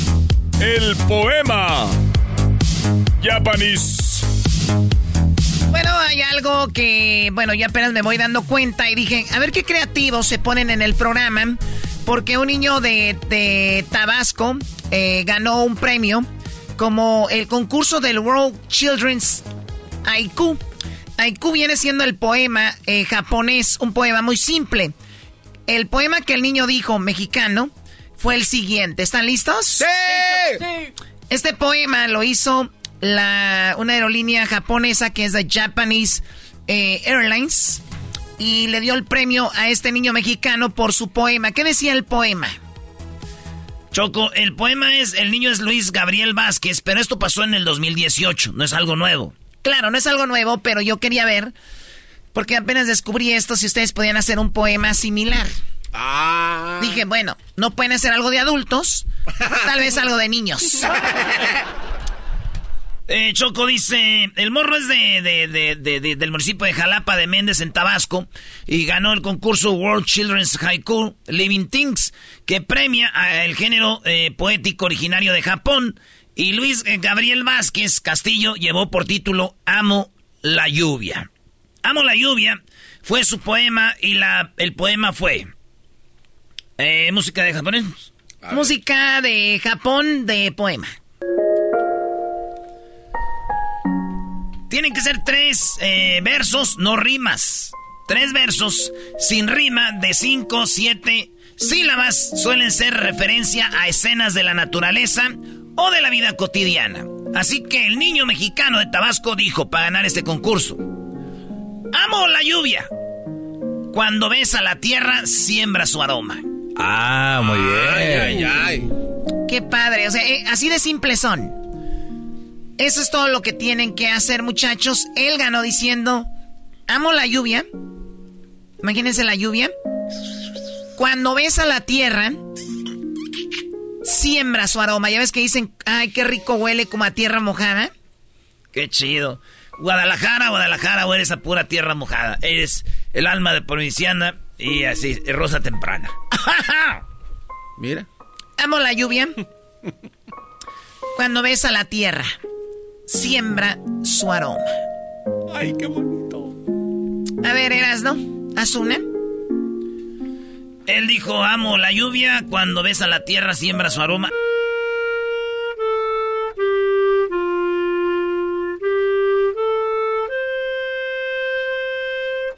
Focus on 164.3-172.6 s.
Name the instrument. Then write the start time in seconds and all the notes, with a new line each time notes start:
clarinet
164.30 A#4
165.77 A4
166.56 G4
167.28 F4
168.80 G4
169.54 A4
170.28 C5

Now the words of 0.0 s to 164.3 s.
el poema Japanese. Bueno, hay algo que, bueno, yo apenas me voy dando cuenta y dije, a ver qué creativos se ponen en el programa, porque un niño de, de Tabasco eh, ganó un premio como el concurso del World Children's Haiku. Haiku viene siendo el poema eh, japonés, un poema muy simple. El poema que el niño dijo mexicano fue el siguiente. ¿Están listos? ¡Sí! Este poema lo hizo la, una aerolínea japonesa que es la Japanese eh, Airlines y le dio el premio a este niño mexicano por su poema. ¿Qué decía el poema? Choco, el poema es, el niño es Luis Gabriel Vázquez, pero esto pasó en el 2018, no es algo nuevo. Claro, no es algo nuevo, pero yo quería ver, porque apenas descubrí esto, si ustedes podían hacer un poema similar. Ah. Dije, bueno, no pueden hacer algo de adultos, tal vez algo de niños. Eh, Choco dice, el morro es de, de- de- de- de- del municipio de Jalapa de Méndez en Tabasco y ganó el concurso World Children's Haiku Living Things que premia a el género eh, poético originario de Japón y Luis eh, Gabriel Vázquez Castillo llevó por título Amo la lluvia. Amo la lluvia fue su poema y la, el poema fue eh, música de japonés. Música de Japón de poema. Tienen que ser tres eh, versos, no rimas. Tres versos sin rima de cinco, siete sílabas suelen ser referencia a escenas de la naturaleza o de la vida cotidiana. Así que el niño mexicano de Tabasco dijo para ganar este concurso. Amo la lluvia. Cuando besa la tierra, siembra su aroma. Ah, muy bien. Qué padre, o sea, eh, así de simple son. Eso es todo lo que tienen que hacer, muchachos. Él ganó diciendo, amo la lluvia. Imagínense la lluvia. Cuando besa la tierra, siembra su aroma. Ya ves que dicen, ay, qué rico huele como a tierra mojada. Qué chido. Guadalajara, Guadalajara, o eres a pura tierra mojada. Eres el alma de provinciana y así, rosa temprana. Mira. Amo la lluvia. Cuando besa la tierra, siembra su aroma. Ay, qué bonito. A ver, Erasno, haz una. Él dijo, amo la lluvia, cuando besa la tierra siembra su aroma.